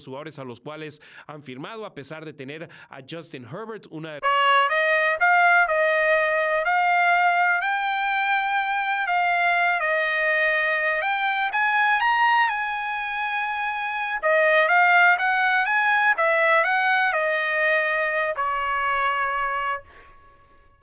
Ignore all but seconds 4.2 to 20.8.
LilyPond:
\new Staff \with { instrumentName = "trumpet" } { \time 4/4 \tempo 4 = 123 cis''4 dis''4 f''4 dis''4~ | dis''4 f''2 g''4~ | g''2 f''4. dis''8~ | dis''2 g''4 gis''4 |
ais''4 gis''2.~ | gis''8 dis''4 f''4 fis''4 gis''8~ | gis''8 e''4 fis''4 dis''4.~ | dis''4 cis''2. | }